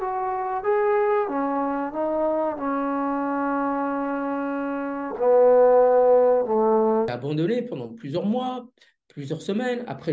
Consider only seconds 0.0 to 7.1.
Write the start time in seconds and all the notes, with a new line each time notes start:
0.00 F#4
0.63 G#4
1.28 C#4
1.92 D#4
2.56 C#4
5.18 B3
6.45 A3